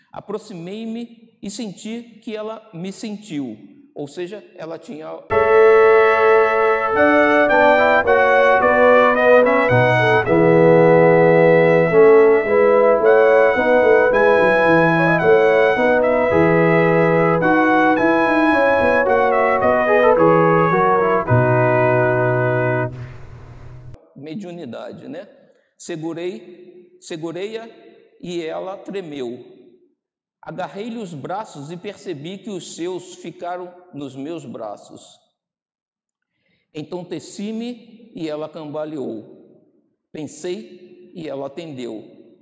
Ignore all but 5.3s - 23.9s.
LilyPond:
<<
  \new Staff \with { instrumentName = "trumpet" } { \time 4/4 \tempo 4 = 109 e''2. fis''4 | g''4 fis''4 d''4 dis''8 e''8 | fis''4 e''2.~ | e''2 fis''2 |
gis''2 fis''4. e''8~ | e''2 fis''4 gis''4~ | gis''4 fis''8 e''8 dis''4 cis''4~ | cis''4 b'2. | }
  \new Staff \with { instrumentName = "horn" } { \time 4/4 cis''2. d''4~ | d''4 cis''4 b'2~ | b'8 a'8 gis'2. | a'4 b'4 cis''4 b'4~ |
b'4. cis''16 dis''16 cis''4 b'4~ | b'1 | cis''2~ cis''16 b'4.~ b'16 | ais'4 fis'2. | }
  \new Staff \with { instrumentName = "trombone" } { \time 4/4 a'1 | d'8 e'8 fis'2 b8 cis'8 | dis'4 b2. | cis'4 e'2 dis'4 |
e'2. dis'4 | gis'2 fis'4 e'4~ | e'4 fis'4. gis'16 a'16 gis'4 | fis'8 e'8 dis'2. | }
  \new Staff \with { instrumentName = "tuba" } { \time 4/4 a2. d'4 | b4 ais4 b2 | b,4 e2. | a4 gis4 a4 b8 a8 |
gis8 fis8 e4 a4 b4 | e2 dis'4 e'8 dis'8 | cis'8 b8 ais4 b4 e4 | fis4 b,2. | }
>>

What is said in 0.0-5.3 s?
Aproximei-me e senti que ela me sentiu, ou seja, ela tinha